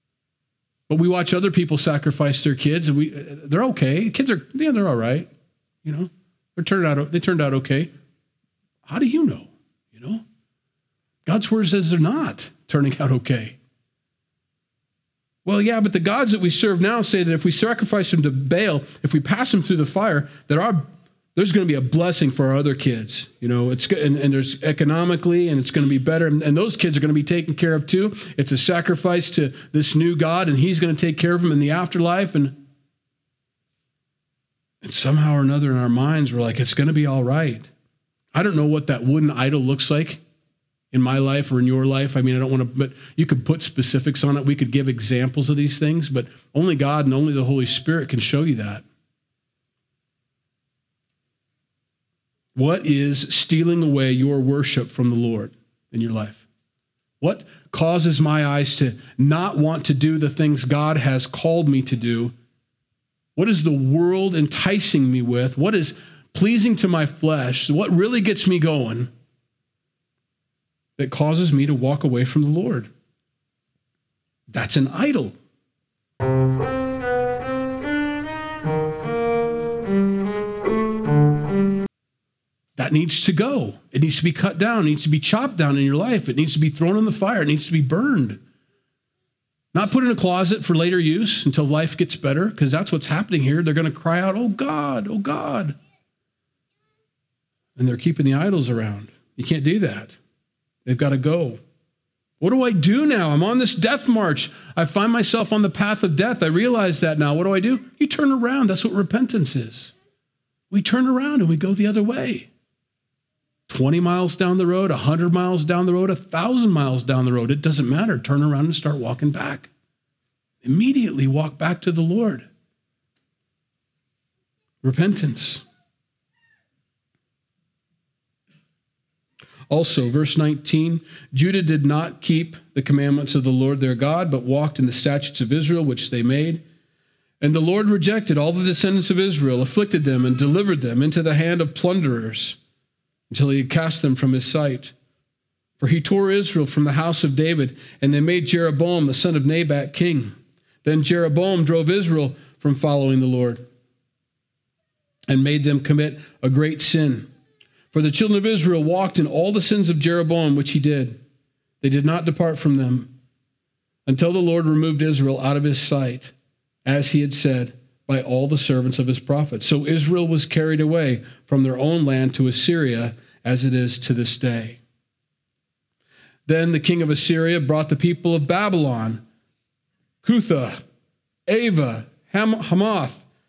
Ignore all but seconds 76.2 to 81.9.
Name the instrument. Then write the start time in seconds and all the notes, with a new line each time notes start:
double bass
76.20 C3
76.63 C4
77.00 B3
77.41 C4
77.83 D4
78.24 D#4
78.64 D#3
79.03 A#3
79.84 G3
80.24 G#3
80.67 A3
81.05 D3
81.47 G3